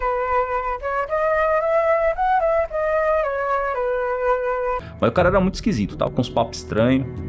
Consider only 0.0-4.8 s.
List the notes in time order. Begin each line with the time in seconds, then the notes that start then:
0.00 B4
0.81 C#5
1.08 D#5
1.60 E5
2.15 F#5
2.40 E5
2.70 D#5
3.23 C#5
3.74 B4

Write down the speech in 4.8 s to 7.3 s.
Mas o cara era muito esquisito, tava com uns papos estranhos.